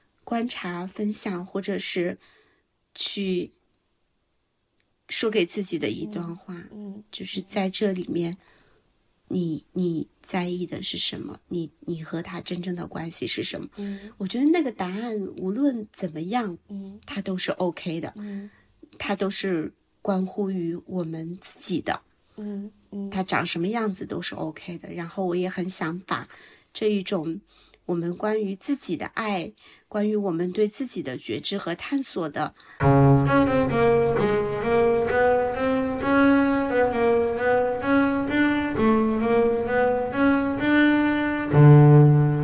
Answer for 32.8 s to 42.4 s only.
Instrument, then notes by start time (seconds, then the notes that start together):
double bass
32.81 C#3
33.26 C#4
33.46 C4
33.70 A#3
34.18 G#3
34.62 A#3
35.10 B3
35.54 C4
36.02 C#4
36.69 B3
36.91 A#3
37.37 B3
37.81 C#4
38.29 D4
38.77 A3
39.21 A#3
39.66 B3
40.12 C#4
40.59 D4
41.53 D3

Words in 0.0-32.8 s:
观察、分享，或者是去说给自己的一段话，嗯，就是在这里面。你你在意的是什么？你你和他真正的关系是什么？嗯，我觉得那个答案无论怎么样，嗯，它都是 OK 的，嗯，它都是关乎于我们自己的，嗯嗯，它长什么样子都是 OK 的。然后我也很想把这一种我们关于自己的爱，关于我们对自己的觉知和探索的